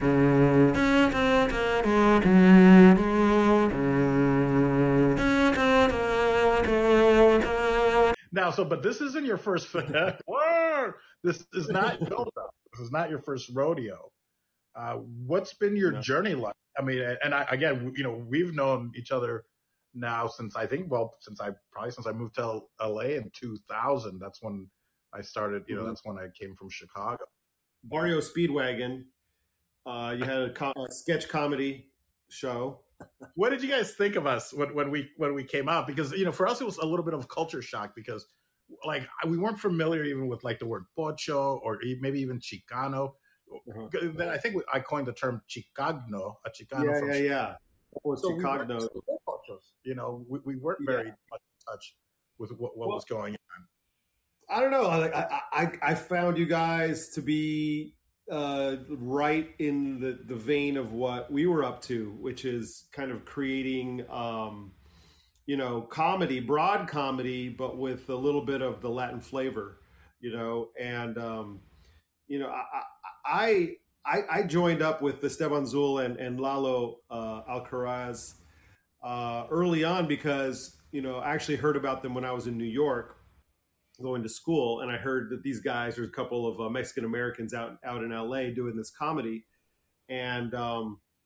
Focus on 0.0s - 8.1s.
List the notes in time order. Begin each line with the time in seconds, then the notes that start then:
0.00 C#3
0.74 C#4
1.12 C4
1.50 A#3
1.84 G#3
2.24 F#3
2.96 G#3
3.71 C#3
5.17 C#4
5.56 C4
5.90 A#3
6.65 A3
7.44 A#3